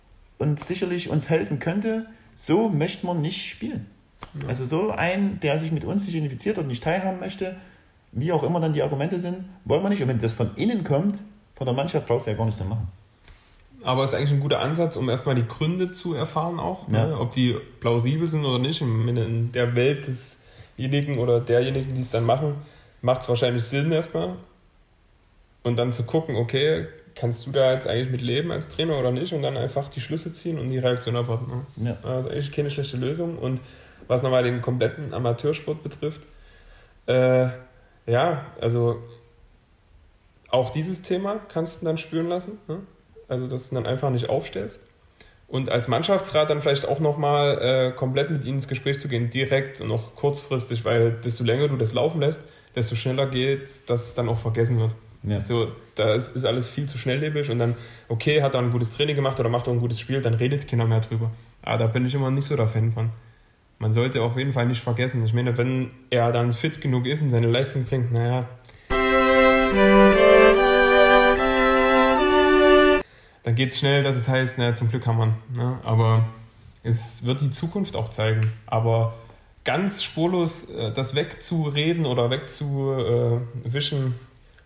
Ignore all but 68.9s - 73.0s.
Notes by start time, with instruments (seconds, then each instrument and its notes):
68.90 cello C4, viola G4, violin C5 E5
69.71 cello G3, violin B4 D5
70.13 cello A3, violin C5
70.53 cello B3, violin D5 G5
71.36 cello C4, violin E5 A5
72.16 cello D4, viola F#4, violin D5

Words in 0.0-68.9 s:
und sicherlich uns helfen könnte, so möchte man nicht spielen. Ja. Also so ein, der sich mit uns nicht identifiziert und nicht teilhaben möchte, wie auch immer dann die Argumente sind, wollen wir nicht. Und wenn das von innen kommt, von der Mannschaft brauchst du ja gar nichts mehr machen. Aber es ist eigentlich ein guter Ansatz, um erstmal die Gründe zu erfahren auch, ja. ne? ob die plausibel sind oder nicht. In der Welt des desjenigen oder derjenigen, die es dann machen, macht es wahrscheinlich Sinn erstmal. Und dann zu gucken, okay, kannst du da jetzt eigentlich mit leben als Trainer oder nicht? Und dann einfach die Schlüsse ziehen und die Reaktion erwarten. Ne? Ja. Also eigentlich keine schlechte Lösung. Und was nochmal den kompletten Amateursport betrifft, äh, ja, also auch dieses Thema kannst du dann spüren lassen. Ne? Also, dass du dann einfach nicht aufstellst und als Mannschaftsrat dann vielleicht auch nochmal äh, komplett mit ihnen ins Gespräch zu gehen, direkt und auch kurzfristig, weil desto länger du das laufen lässt, desto schneller geht, dass es dann auch vergessen wird. Ja. So, da ist, ist, alles viel zu schnelllebig und dann, okay, hat er ein gutes Training gemacht oder macht er ein gutes Spiel, dann redet keiner mehr drüber. Aber da bin ich immer nicht so der Fan von. Man sollte auf jeden Fall nicht vergessen. Ich meine, wenn er dann fit genug ist und seine Leistung bringt, naja,